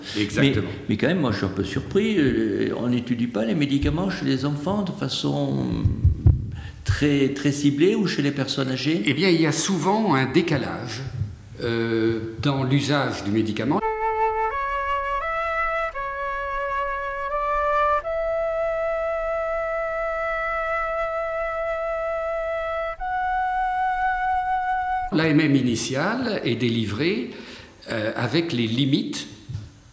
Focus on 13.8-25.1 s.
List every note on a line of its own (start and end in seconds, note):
13.80 14.50 A4
14.50 15.21 C#5
15.21 15.91 E5
15.93 17.29 C#5
17.29 18.00 D5
18.03 22.97 E5
22.98 25.09 F#5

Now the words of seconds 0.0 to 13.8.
Exactement. Mais, quand même, moi, je suis un peu surpris. Euh, on n'étudie pas les médicaments chez les enfants de façon très, très ciblée ou chez les personnes âgées? Eh bien, il y a souvent un décalage euh, dans l'usage du médicament.